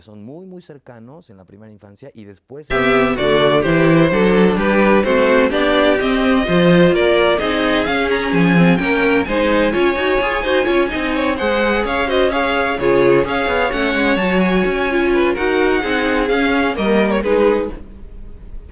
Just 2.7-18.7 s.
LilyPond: <<
  \new Staff \with { instrumentName = "violin" } { \time 4/4 \tempo 4 = 128 e''4 d''4 c''2 | b'4 c''4 d''4 dis''4~ | dis''4 d''4 dis''4 f''8 ais''8 | gis''4 g''4 gis''2~ |
gis''2~ gis''8 fis''4 f''8 | dis''8 f''4 cis''4 f''4 fis''8~ | fis''8 a''8 gis''2 fis''4~ | fis''4 f''4 dis''8. cis''16 b'4 | }
  \new Staff \with { instrumentName = "violin" } { \time 4/4 g'4 fis'4 g'4 a'4 | g'4 fis'4 g'2 | c''4 ais'4 gis'2~ | gis'4 ais'4 c''4 cis''4~ |
cis''8 c''8 cis''8 dis''8 cis''8 c''4 cis''8 | c''8 cis''4 gis'4 cis''4.~ | cis''2~ cis''8 b'8 ais'4 | gis'2 ais'4 gis'4 | }
  \new Staff \with { instrumentName = "viola" } { \time 4/4 b4 a4 e'4 d'4~ | d'4 c'4 d'4 c'4 | f'2 dis'4 cis'4~ | cis'8 c'8 cis'4 dis'4 f'8 fis'8 |
gis'8 fis'8 f'8 dis'4 gis'4. | fis'8 gis'4 f'4 gis'4 cis'8~ | cis'8 fis'4. f'4 fis'4 | dis'4 cis'4 ais4 dis'4 | }
  \new Staff \with { instrumentName = "cello" } { \time 4/4 c4 d4 e4 fis4 | g4 a4 b4 c'4 | f4 ais4 c'4 cis'4 | f4 ais4 gis4 cis'8 dis'8 |
f'8 dis'8 cis'8 c'4 gis4 cis'8~ | cis'4. cis4 cis'8 b8 a8 | gis8 fis4 cis'4. dis'4 | c'4 cis'4 g4 gis4 | }
>>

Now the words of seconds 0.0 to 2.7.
son muy, muy cercanos en la primera infancia y después